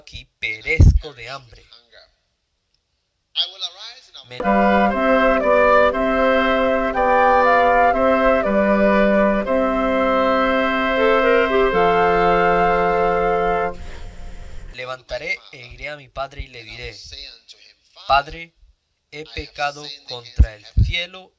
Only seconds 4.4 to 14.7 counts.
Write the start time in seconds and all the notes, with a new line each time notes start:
4.40 G3 G4 B4 F5
4.89 C4 C5 E5
5.39 B3 D5
5.92 C4 C5 E5
6.93 B3 D5 G5
7.44 F5
7.92 C4 C5 E5
8.42 G3 B4 D5
9.45 C4 C5 E5
10.96 A4
11.22 A#4
11.50 G4
11.72 F3 A4 F5